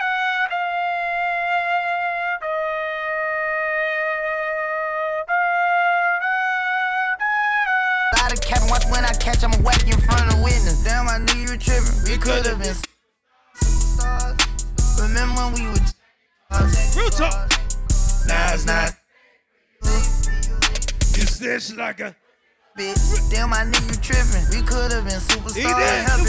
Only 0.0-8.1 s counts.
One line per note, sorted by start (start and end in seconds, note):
0.00 0.48 F#5
0.50 2.40 F5
2.41 5.26 D#5
5.27 6.20 F5
6.20 7.16 F#5
7.19 7.66 G#5
7.66 8.12 F#5